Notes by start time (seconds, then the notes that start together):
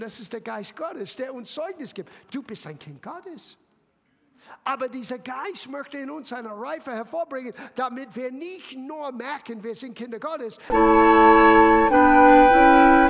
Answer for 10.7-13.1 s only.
10.70 A3 E4 C#5 A5
11.89 B3 D4 B4 G5
12.49 C#4 E4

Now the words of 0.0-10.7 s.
das ist der Geist Gottes, der uns Zeugnis gibt. Du bist ein Kind Gottes. Aber dieser Geist möchte in uns eine Reife hervorbringen, damit wir nicht nur merken, wir sind Kinder Gottes,